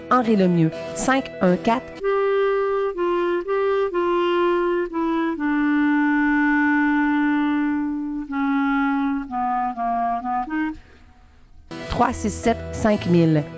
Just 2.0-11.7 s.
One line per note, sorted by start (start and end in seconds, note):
2.00 2.94 G4
2.94 3.42 F4
3.45 3.91 G4
3.91 4.87 F4
4.90 5.36 E4
5.36 8.26 D4
8.28 9.24 C#4
9.28 9.74 B3
9.74 10.21 A#3
10.21 10.45 B3
10.46 10.70 D#4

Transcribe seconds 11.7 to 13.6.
367 5000.